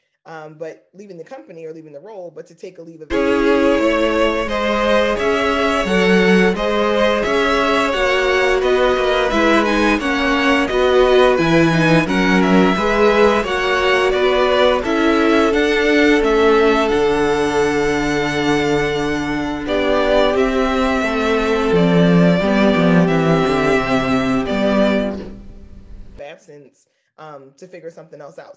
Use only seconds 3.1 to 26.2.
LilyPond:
<<
  \new Staff \with { instrumentName = "violin" } { \time 4/4 \tempo 4 = 87 cis''2 dis''4 e''4 | fis''4 dis''4 e''4 fis''4 | dis''4 e''8 gis''8 fis''4 dis''4 | gis''4 fis''8 e''4. fis''4 |
d''4 e''4 fis''4 e''4 | fis''1 | d''4 e''2 d''4~ | d''4 e''2 d''4 | }
  \new Staff \with { instrumentName = "violin" } { \time 4/4 gis'4 cis''4 c''4 cis''4~ | cis''4 c''4 cis''2 | b'2 cis''4 b'4~ | b'4 ais'4 b'4 cis''4 |
b'4 a'2.~ | a'1 | g'2 a'2 | g'2.~ g'8. f'16 | }
  \new Staff \with { instrumentName = "viola" } { \time 4/4 e'2 gis'2 | a'4 gis'2 fis'4~ | fis'4 e'8 dis'8 cis'4 fis'4 | e'8 dis'8 cis'4 gis'4 fis'4~ |
fis'4 e'4 d'4 cis'4 | d'1~ | d'4 c'2. | b4 c'2 b4 | }
  \new Staff \with { instrumentName = "cello" } { \time 4/4 cis'4 a4 gis4 cis'4 | fis4 gis4 cis'4 ais4 | b8 ais8 gis4 ais4 b4 | e4 fis4 gis4 ais4 |
b4 cis'4 d'4 a4 | d1 | b4 c'4 a4 f4 | g8 f8 e8 d8 c4 g4 | }
>>